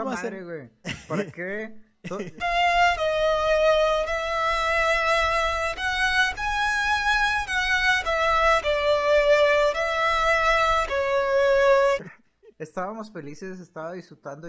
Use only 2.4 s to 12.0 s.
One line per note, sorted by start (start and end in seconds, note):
2.40 2.97 F5
2.97 4.06 D#5
4.06 5.76 E5
5.77 6.33 F#5
6.36 7.46 G#5
7.46 8.03 F#5
8.05 8.62 E5
8.63 9.74 D5
9.74 10.87 E5
10.89 11.99 C#5